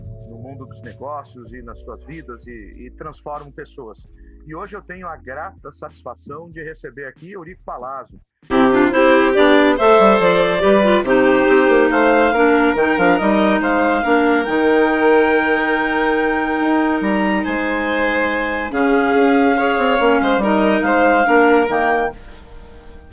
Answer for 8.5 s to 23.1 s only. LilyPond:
<<
  \new Staff \with { instrumentName = "clarinet" } { \time 4/4 \tempo 4 = 141 g'4 c''4 d''4 e''4 | d''2 c''2 | f''2 g''8 f''8 dis''4 | f''2 g''2~ |
g''1 | ais''4 gis''2. | f''1 | dis''4 f''2 g''4 | }
  \new Staff \with { instrumentName = "violin" } { \time 4/4 e'8 f'8 g'2 c''4~ | c''4 b'4 g'2 | c''4 ais'2. | c''4 ais'2.~ |
ais'1~ | ais'4 c''2. | gis'2 cis''4. c''8 | ais'4 c''4 ais'2 | }
  \new Staff \with { instrumentName = "clarinet" } { \time 4/4 c'8 d'8 e'4 d'4 a'4~ | a'4 g'8 f'8 dis'2~ | dis'4 d'4 dis'8 d'8 dis'4~ | dis'4 d'4 dis'2~ |
dis'1~ | dis'1 | cis'2 gis'4 cis'4 | dis'2 d'4 ais4 | }
  \new Staff \with { instrumentName = "bassoon" } { \time 4/4 c4 c'4 b4 a8 g8 | f4 g4 c4 c'8 ais8 | a4 ais4 dis8 f8 g4 | gis4 ais4 dis2~ |
dis2. dis'4 | g4 gis2. | cis4 cis'4. c'8 ais8 gis8 | g4 gis4 ais4 dis4 | }
>>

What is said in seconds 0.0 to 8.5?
no mundo dos negócios e nas suas vidas e, e transformam pessoas. E hoje eu tenho a grata satisfação de receber aqui Eurico Palazzo.